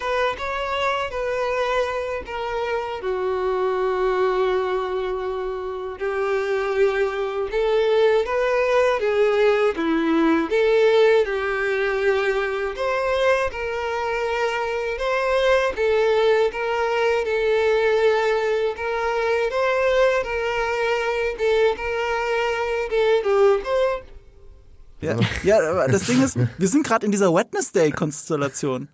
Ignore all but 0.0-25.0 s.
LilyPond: \new Staff \with { instrumentName = "violin" } { \time 4/4 \tempo 4 = 80 b'8 cis''4 b'4. ais'4 | fis'1 | g'2 a'4 b'4 | gis'4 e'4 a'4 g'4~ |
g'4 c''4 ais'2 | c''4 a'4 ais'4 a'4~ | a'4 ais'4 c''4 ais'4~ | ais'8 a'8 ais'4. a'8 g'8 c''8 | }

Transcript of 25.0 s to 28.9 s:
Ja, so. ja aber das Ding ist, wir sind gerade in dieser Wednesday-Konstellation